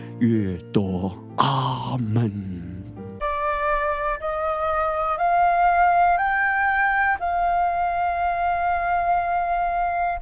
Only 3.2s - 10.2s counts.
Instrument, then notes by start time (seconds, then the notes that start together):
flute
3.20 D5
4.20 D#5
5.17 F5
6.17 G5
7.20 F5